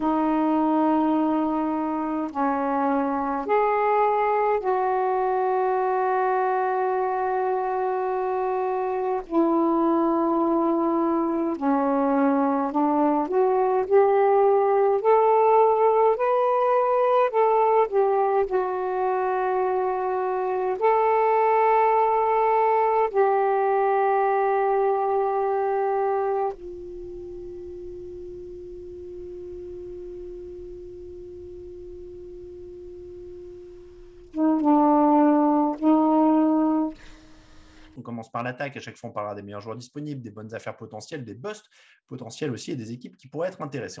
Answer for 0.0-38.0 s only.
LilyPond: \new Staff \with { instrumentName = "saxophone" } { \time 4/4 \tempo 4 = 52 dis'2 cis'4 gis'4 | fis'1 | e'2 cis'4 d'8 fis'8 | g'4 a'4 b'4 a'8 g'8 |
fis'2 a'2 | g'2. f'4~ | f'1~ | f'4.~ f'16 dis'16 d'4 dis'4 | }